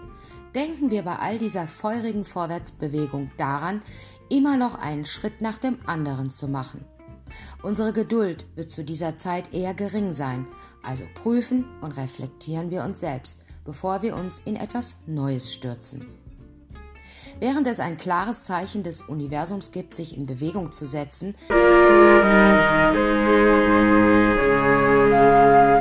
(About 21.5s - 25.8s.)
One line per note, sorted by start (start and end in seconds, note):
21.50 21.87 A#3
21.50 22.24 F4
21.50 22.93 A#4
21.50 22.22 D5
21.87 22.22 G#3
22.22 22.57 G3
22.22 24.38 D#4
22.22 22.93 D#5
22.58 22.93 D#3
22.93 23.65 G#3
22.93 25.79 G#4
22.93 24.35 C5
23.65 24.36 G#2
24.35 25.80 C#3
24.35 25.80 G#3
24.35 25.07 C#5
25.10 25.80 F5